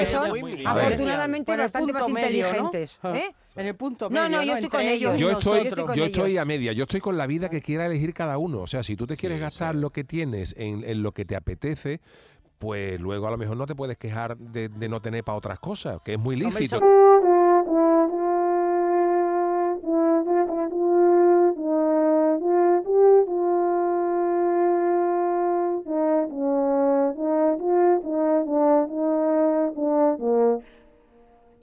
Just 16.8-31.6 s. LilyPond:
\new Staff \with { instrumentName = "horn" } { \time 4/4 \tempo 4 = 139 g'4 f'4 e'4 f'4~ | f'2. e'4 | f'8 e'8 f'2 dis'4~ | dis'4 f'4 g'4 f'4~ |
f'1~ | f'4 dis'4 cis'2 | dis'4 f'4 dis'4 d'4 | dis'2 d'4 ais4 | }